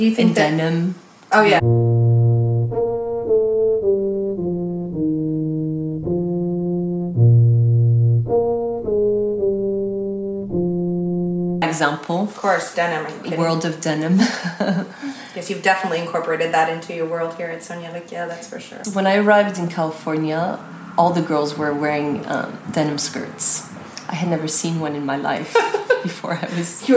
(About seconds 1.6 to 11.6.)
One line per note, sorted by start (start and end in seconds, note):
1.60 2.70 A#2
2.71 3.27 A#3
3.27 3.81 A3
3.81 4.37 G3
4.37 4.92 F3
4.92 6.03 D#3
6.04 7.15 F3
7.15 8.26 A#2
8.28 8.83 A#3
8.84 9.38 G#3
9.38 10.49 G3
10.51 11.62 F3